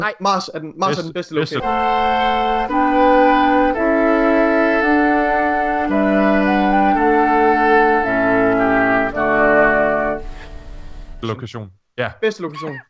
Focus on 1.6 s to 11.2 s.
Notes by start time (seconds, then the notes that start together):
1.60 A3 A4 C5 F#5
2.67 B3 D4 B4 G5
3.73 C#4 E4 A4 E5
4.81 D4 F#5
5.88 G3 B4 E5
6.45 F#5
6.71 G5
6.94 A3 A4 F#5
8.02 A2 C#4 E5
8.58 G4
9.11 D3 A3 F#4 D5